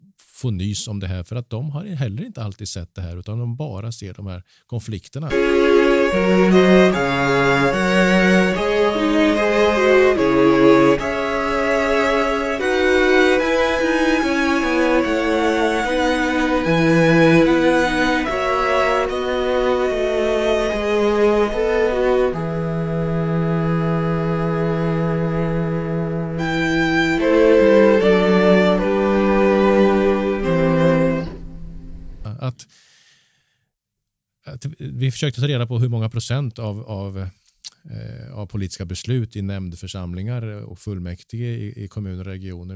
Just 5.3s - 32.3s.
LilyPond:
<<
  \new Staff \with { instrumentName = "violin" } { \time 4/4 \tempo 4 = 74 cis''4. dis''8 f''4 fis''4 | dis''2 cis''4 e''4~ | e''4 fis''4 gis''2 | fis''2 gis''4 fis''4 |
e''4 dis''2.~ | dis''4 e''2.~ | e''2 g''4 c''4 | d''4 b'2 c''4 | }
  \new Staff \with { instrumentName = "violin" } { \time 4/4 gis'4 ais'8 c''8 cis''2~ | cis''4 c''4 gis'4 cis''4~ | cis''4 b'2 cis''4~ | cis''4 b'2. |
cis''4 b'2.~ | b'1~ | b'2. a'4~ | a'4 g'2. | }
  \new Staff \with { instrumentName = "viola" } { \time 4/4 f'4 fis'4 gis'4 ais'4 | gis'8 dis'8 gis'8 fis'8 e'4 gis'4~ | gis'4 fis'4 e'2~ | e'4 dis'4 e'4. dis'8 |
fis'2. gis'4 | a'8 fis'8 gis'2.~ | gis'2 e'2 | d'2. c'4 | }
  \new Staff \with { instrumentName = "cello" } { \time 4/4 cis'4 fis4 cis4 fis4 | gis2 cis4 cis'4~ | cis'4 dis'4 e'8 dis'8 cis'8 b8 | a4 b4 e4 b4 |
ais4 b4 a4 gis4 | b4 e2.~ | e2. a8 g8 | fis4 g2 e4 | }
>>